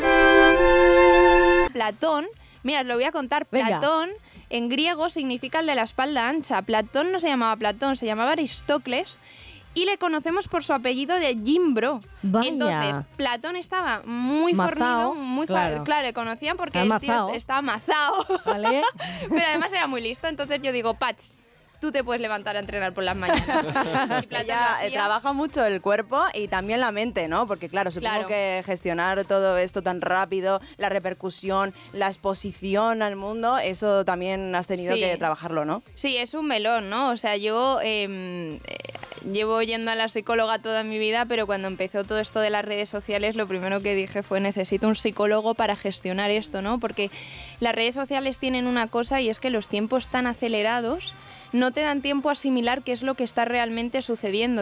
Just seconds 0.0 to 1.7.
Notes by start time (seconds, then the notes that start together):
0.00 E4 G4 C5 G5
0.54 F4 A5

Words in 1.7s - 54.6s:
Platón... Mira, os lo voy a contar. Venga. Platón en griego significa el de la espalda ancha. Platón no se llamaba Platón, se llamaba Aristócles. Y le conocemos por su apellido de Gimbro. Vaya. Entonces, Platón estaba muy Mazao, fornido, muy claro. claro. le conocían porque el tío mazao. está amazado. ¿Vale? Pero además era muy listo, entonces yo digo, Pats, tú te puedes levantar a entrenar por las mañanas. Eh, trabaja mucho el cuerpo y también la mente, ¿no? Porque claro, supongo Claro. que gestionar todo esto tan rápido, la repercusión, la exposición al mundo, eso también has tenido Sí. que trabajarlo, ¿no? Sí, es un melón, ¿no? O sea, yo em, eh, llevo yendo a la psicóloga toda mi vida, pero cuando empezó todo esto de las redes sociales, lo primero que dije fue necesito un psicólogo para gestionar esto, ¿no? Porque las redes sociales tienen una cosa y es que los tiempos tan acelerados no te dan tiempo a asimilar qué es lo que está realmente sucediendo.